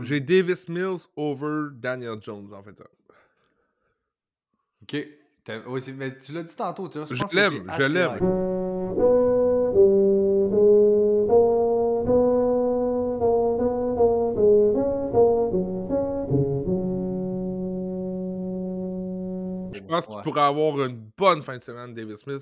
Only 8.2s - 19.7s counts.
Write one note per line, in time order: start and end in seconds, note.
8.20 8.96 F#3
8.98 9.73 B3
9.73 10.50 G3
10.51 11.28 G#3
11.28 12.05 A#3
12.05 13.20 B3
13.20 13.58 A#3
13.58 13.97 B3
13.97 14.35 A#3
14.36 14.74 G#3
14.74 15.12 C#4
15.13 15.51 A#3
15.51 15.89 F#3
15.89 16.27 C#4
16.30 16.65 C#3
16.65 19.73 F#3